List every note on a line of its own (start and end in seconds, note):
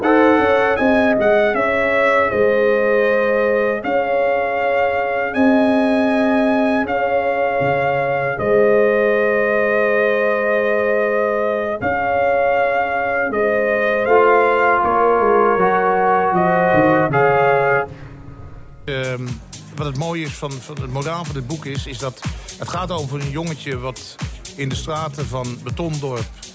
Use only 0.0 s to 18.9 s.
0.00 0.38 D#4
0.00 0.79 A4
0.00 0.40 C5
0.00 0.76 F#5
0.38 0.76 C#4
0.38 0.78 C#5
0.76 1.17 C4
0.76 14.08 G#4
0.76 1.54 D#5
0.76 1.14 G#5
1.18 1.54 G#3
1.18 1.54 F#5
1.54 2.30 C#4
1.54 2.29 C#5
1.54 2.30 E5
2.29 3.84 G#3
2.29 3.81 C5
2.29 3.82 D#5
3.82 5.34 C#4
3.82 5.33 C#5
3.82 5.33 F5
5.33 6.85 C4
5.33 6.85 D#5
5.33 6.85 G#5
6.85 7.60 C#4
6.85 8.37 C#5
6.85 8.38 F5
7.60 8.36 C#3
8.38 11.81 G#3
8.38 11.80 C5
8.38 11.80 D#5
11.81 13.29 C#4
11.81 13.33 C#5
11.81 13.32 F5
13.29 14.05 G#3
13.29 14.84 C5
13.29 14.05 D#5
14.05 14.81 A3
14.05 15.59 F4
14.05 14.81 F5
14.84 15.19 A#3
14.84 16.35 A#4
14.84 16.34 C#5
15.19 15.56 G#3
15.56 16.32 F#3
15.56 17.10 F#4
16.32 16.70 F3
16.32 17.11 C5
16.32 17.10 D#5
16.73 17.08 D#3
17.08 17.84 C#3
17.08 17.87 G#4
17.08 17.87 C#5
17.08 17.87 F5